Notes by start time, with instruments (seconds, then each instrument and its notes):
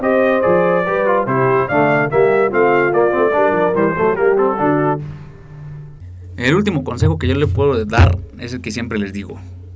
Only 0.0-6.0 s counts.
0.00 tuba C4, trombone G4, horn C5, trumpet D#5
0.41 tuba F3, trombone G#4, trumpet D5
0.85 tuba G3, trombone G4, horn B4
1.06 trombone F4
1.26 tuba C3, trombone E4, horn G4, trumpet C5
1.68 tuba D3, trombone A3, horn D5, trumpet F5
2.09 tuba G3, trombone A#3, horn G4, trumpet E5
2.47 tuba A3, trombone C4, horn F4, trumpet F5
2.93 tuba A#3, trombone A#3, trumpet D5
3.10 tuba A3, trombone C4
3.32 tuba G3, trombone D4, horn A#4
3.52 tuba F3
3.74 tuba E3, trombone G3, trumpet C5
3.95 tuba F#3, trombone A3, horn A4
4.12 trombone A#3, horn G4, trumpet A#4
4.20 tuba G3
4.36 trombone C4, trumpet A4
4.57 tuba D3, trombone D4, horn F#4